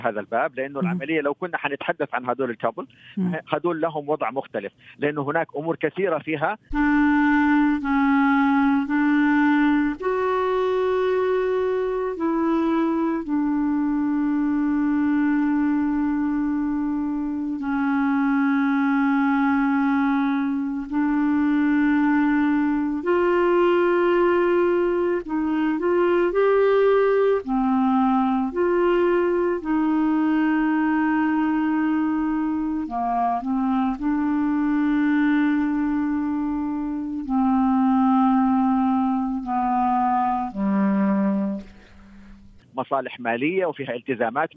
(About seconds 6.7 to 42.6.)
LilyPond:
\new Staff \with { instrumentName = "clarinet" } { \time 4/4 \tempo 4 = 55 d'4 cis'4 d'4 fis'4~ | fis'4 e'4 d'2~ | d'2 cis'2~ | cis'4 d'2 f'4~ |
f'4 dis'8 f'8 g'4 c'4 | f'4 dis'2. | ais8 c'8 d'2. | c'2 b4 g4 | }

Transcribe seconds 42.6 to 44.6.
مصالح مالية وفيها التزامات